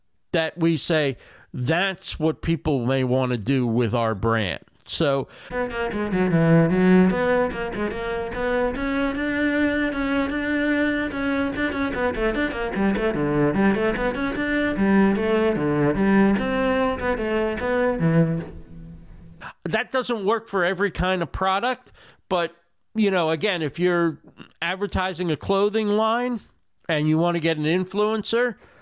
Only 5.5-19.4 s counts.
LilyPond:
\new Staff \with { instrumentName = "cello" } { \time 4/4 \tempo 4 = 149 b8 ais8 gis8 fis8 e4 fis4 | b4 ais8 gis8 ais4 b4 | cis'4 d'2 cis'4 | d'2 cis'4 d'8 cis'8 |
b8 a8 d'8 ais8 g8 a8 d4 | g8 a8 b8 cis'8 d'4 g4 | a4 d4 g4 c'4~ | c'8 b8 a4 b4 e4 | }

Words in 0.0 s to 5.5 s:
that we say, that's what people may want to do with our brand. So